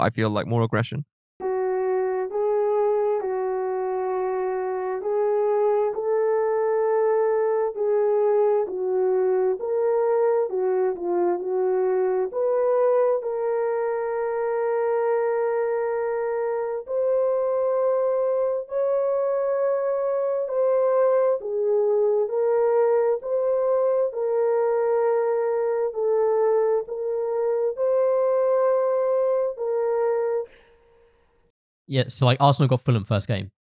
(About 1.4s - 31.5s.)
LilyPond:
\new Staff \with { instrumentName = "horn" } { \time 4/4 \tempo 4 = 66 fis'4 gis'4 fis'2 | gis'4 a'2 gis'4 | fis'4 ais'4 fis'8 f'8 fis'4 | b'4 ais'2.~ |
ais'4 c''2 cis''4~ | cis''4 c''4 gis'4 ais'4 | c''4 ais'2 a'4 | ais'4 c''2 ais'4 | }